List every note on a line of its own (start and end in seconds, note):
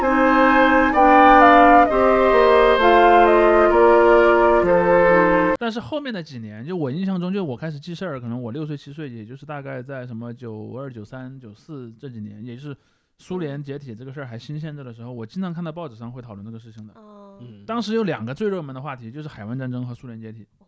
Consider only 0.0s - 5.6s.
0.00 0.92 C4
0.00 0.97 D#4
0.00 0.92 C5
0.00 0.93 G#5
0.92 1.86 B3
0.92 1.89 D4
0.92 1.85 D5
0.92 1.40 G5
1.40 1.85 F5
1.85 2.31 C4
1.85 2.80 G4
1.85 3.70 C5
1.85 2.77 D#5
2.31 2.77 A#3
2.77 3.69 A3
2.77 5.08 F4
2.77 3.25 F5
3.25 3.71 D#5
3.70 4.62 A#3
3.70 4.62 A#4
3.70 4.65 D5
4.62 5.54 F3
4.62 5.56 A4
4.62 5.56 C5
5.08 5.54 D#4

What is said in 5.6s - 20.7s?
但是后面的几年，就我印象中，就我开始记事儿，可能我六岁七岁，也就是大概在什么九二、九三、九四这几年，也就是苏联解体这个事儿还新鲜着的时候，我经常看到报纸上会讨论这个事情的。嗯，嗯，当时有两个最热门的话题，就是海湾战争和苏联解体。